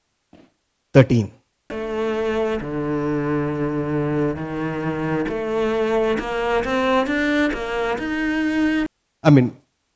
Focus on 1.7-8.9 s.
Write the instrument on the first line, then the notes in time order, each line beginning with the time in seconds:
cello
1.70 A3
2.60 D3
4.35 D#3
5.28 A3
6.19 A#3
6.64 C4
7.06 D4
7.52 A#3
7.98 D#4